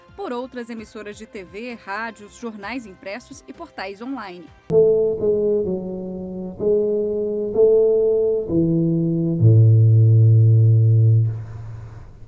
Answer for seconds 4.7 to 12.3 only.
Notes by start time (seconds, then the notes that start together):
4.70 A3
5.19 G#3
5.64 F#3
6.59 G#3
7.54 A3
8.48 E3
9.40 A2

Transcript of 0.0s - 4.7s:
por outras emissoras de TV, rádios, jornais impressos e portais online.